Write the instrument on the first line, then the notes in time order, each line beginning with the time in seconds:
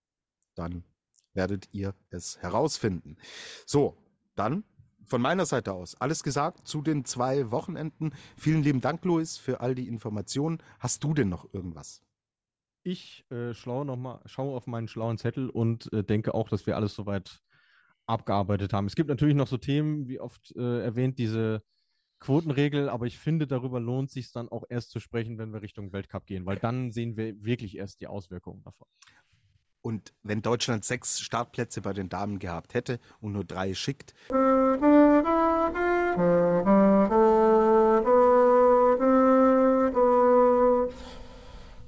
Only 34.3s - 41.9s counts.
bassoon
34.30 C4
34.80 D4
35.23 E4
35.74 F4
36.16 F3
36.64 G3
37.08 A3
38.03 B3
38.98 C4
39.92 B3